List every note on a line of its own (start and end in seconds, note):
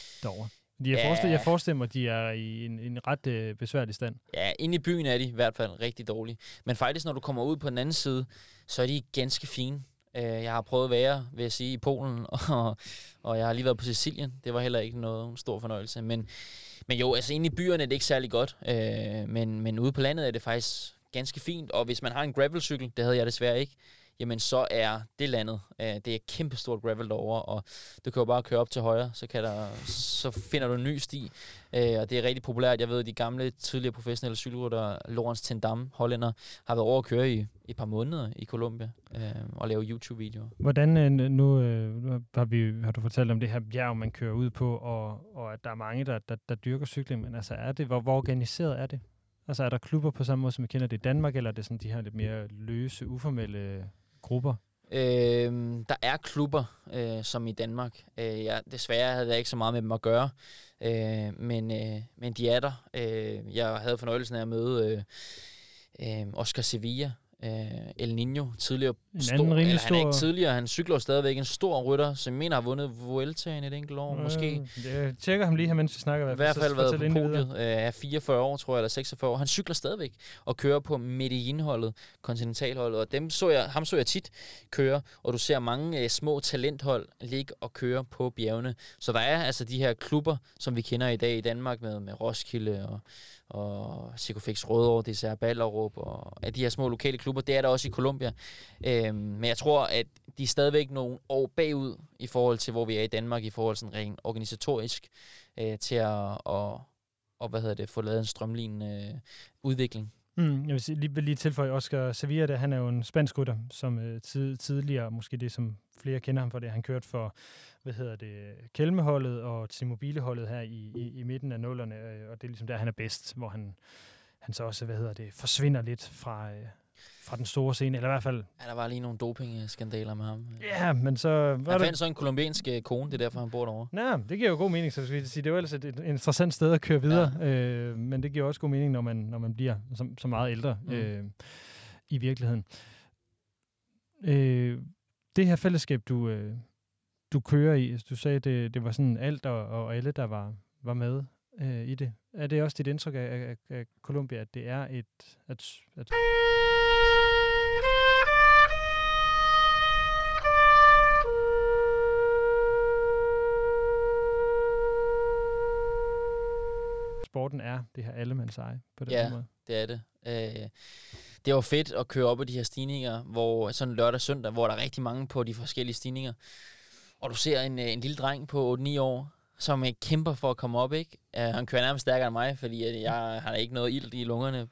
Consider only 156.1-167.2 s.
156.12 157.82 A#4
157.82 158.25 C5
158.25 158.68 D5
158.69 160.41 D#5
160.43 161.24 D5
161.24 167.24 A#4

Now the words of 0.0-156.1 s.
derovre? De jeg, ja. forestiller, jeg forestiller mig, at de er i en, en ret øh, besværlig stand. Ja, inde i byen er de i hvert fald rigtig dårlige. Men faktisk, når du kommer ud på den anden side, så er de ganske fine. Øh, jeg har prøvet at være, vil jeg sige, i Polen, og, og jeg har lige været på Sicilien. Det var heller ikke noget stor fornøjelse. Men, men jo, altså inde i byerne er det ikke særlig godt. Øh, men, men ude på landet er det faktisk ganske fint. Og hvis man har en gravelcykel, det havde jeg desværre ikke, jamen så er det landet. Øh, det er kæmpestort gravel derovre, og du kan jo bare køre op til højre, så, kan der, så finder du en ny sti. Øh, og det er rigtig populært. Jeg ved, at de gamle, tidligere professionelle cykelrytter, Lorenz Tendam, hollænder, har været over at køre i et par måneder i Colombia øh, og lave YouTube-videoer. Hvordan, øh, nu, øh, nu har, vi, har du fortalt om det her bjerg, man kører ud på, og, og at der er mange, der, der, der dyrker cykling, men altså er det, hvor, hvor organiseret er det? Altså er der klubber på samme måde, som vi kender det i Danmark, eller er det sådan de her lidt mere løse, uformelle grupper? Øh, der er klubber, øh, som i Danmark. Øh, jeg, desværre havde jeg ikke så meget med dem at gøre, øh, men, øh, men de er der. Øh, jeg havde fornøjelsen af at møde øh, øh, Oscar Sevilla, øh, El Nino, tidligere en stor, eller han er ikke tidligere, han cykler stadigvæk en stor rytter, som mener har vundet Vuelta i et enkelt år, øh, måske. Jeg tjekker ham lige her, mens vi snakker. I hvert fald været på podiet øh, er 44 år, tror jeg, eller 46 år. Han cykler stadigvæk og kører på Medellin-holdet, kontinentalholdet, og dem så jeg, ham så jeg tit køre, og du ser mange øh, små talenthold ligge og køre på bjergene. Så der er altså de her klubber, som vi kender i dag i Danmark med, med Roskilde og og Sikofix Rødovre, det er Ballerup, og af de her små lokale klubber, det er der også i Colombia. Øhm, men jeg tror, at de er stadigvæk nogle år bagud i forhold til, hvor vi er i Danmark, i forhold til rent organisatorisk, øh, til at og, og, hvad hedder det, få lavet en strømlignende øh, udvikling. Mm, jeg vil sige, lige, lige tilføje Oscar Sevilla, der, han er jo en spansk rytter, som øh, tid, tidligere, måske det som flere kender ham for det, han kørte for, hvad hedder det, Kelmeholdet og Timobileholdet her i, i, i midten af nullerne, øh, og det er ligesom der, han er bedst, hvor han, han så også, hvad hedder det, forsvinder lidt fra, øh, fra den store scene, eller i hvert fald... Ja, der var lige nogle doping-skandaler med ham. Ja, men så... Var han fandt så en kolumbiansk øh, kone, det er derfor, han bor derovre. Ja, det giver jo god mening, så skal sige. Det er jo ellers et, et interessant sted at køre videre, ja. øh, men det giver også god mening, når man, når man bliver så, så meget ældre mm. øh, i virkeligheden. Øh, det her fællesskab, du, øh, du kører i, du sagde, det, det var sådan alt og, og alle, der var, var med øh, i det. Er det også dit indtryk af, af, af Colombia, at det er et, at, at